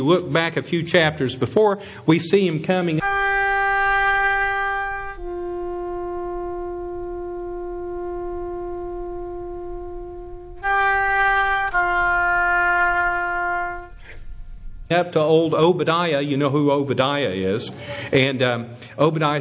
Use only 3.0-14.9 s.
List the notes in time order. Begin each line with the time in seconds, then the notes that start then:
3.00 G4
5.17 F4
10.62 G4
11.71 F4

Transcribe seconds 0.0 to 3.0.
look back a few chapters before, we see him coming